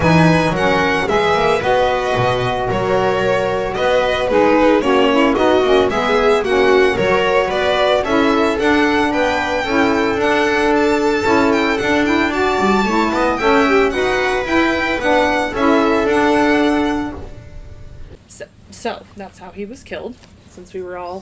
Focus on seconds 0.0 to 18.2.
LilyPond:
<<
  \new Staff \with { instrumentName = "violin" } { \time 4/4 \tempo 4 = 112 gis''4 fis''4 e''4 dis''4~ | dis''4 cis''2 dis''4 | b'4 cis''4 dis''4 e''4 | fis''4 cis''4 d''4 e''4 |
fis''4 g''2 fis''4 | a''4. g''8 fis''8 g''8 a''4~ | a''4 g''4 fis''4 g''4 | fis''4 e''4 fis''2 | }
  \new Staff \with { instrumentName = "viola" } { \time 4/4 b'4 ais'4 b'2~ | b'4 ais'2 b'4 | dis'4 cis'4 fis'4 gis'4 | fis'4 ais'4 b'4 a'4~ |
a'4 b'4 a'2~ | a'2. d''4 | cis''8 dis''8 e''4 b'2~ | b'4 a'2. | }
  \new Staff \with { instrumentName = "saxophone" } { \time 4/4 dis'4 cis'4 gis'4 fis'4~ | fis'1 | gis'4 fis'8 e'8 dis'8 cis'8 b4 | cis'4 fis'2 e'4 |
d'2 e'4 d'4~ | d'4 e'4 d'8 e'8 fis'4 | e'4 a'8 g'8 fis'4 e'4 | d'4 e'4 d'2 | }
  \new Staff \with { instrumentName = "double bass" } { \time 4/4 e4 fis4 gis8 ais8 b4 | b,4 fis2 b4 | gis4 ais4 b8 ais8 gis4 | ais4 fis4 b4 cis'4 |
d'4 b4 cis'4 d'4~ | d'4 cis'4 d'4. g8 | a8 b8 cis'4 dis'4 e'4 | b4 cis'4 d'2 | }
>>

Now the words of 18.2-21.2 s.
So, so that's how he was killed, since we were all.